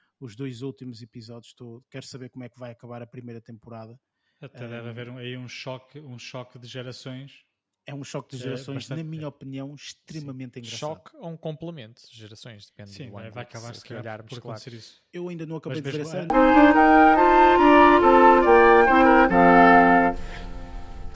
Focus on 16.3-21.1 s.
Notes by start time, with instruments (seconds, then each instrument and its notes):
16.30 bassoon C4, clarinet D#4, oboe C5, flute G#5
16.53 bassoon D4
16.74 bassoon D#4, oboe A#4, flute G5
17.15 clarinet F4, oboe C5, flute A5
17.57 bassoon D4, oboe D5, flute A#5
18.00 bassoon C4, oboe A4, flute A5
18.41 bassoon A#3, oboe D5, flute G5
18.85 bassoon C4, clarinet E4, oboe C5
19.04 oboe A#4
19.28 bassoon F3, clarinet C4, oboe A4, flute F5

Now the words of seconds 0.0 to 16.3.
os dois últimos episódios. Estou, quero saber como é que vai acabar a primeira temporada. Até deve haver um, aí um choque, um choque de gerações é um choque de é gerações, é bastante, na minha opinião, extremamente sim. engraçado. Choque ou um complemento de gerações, depende sim, do ano. vai acabar se calhar por acontecer isso. Eu ainda não acabei mas de ver a série, é...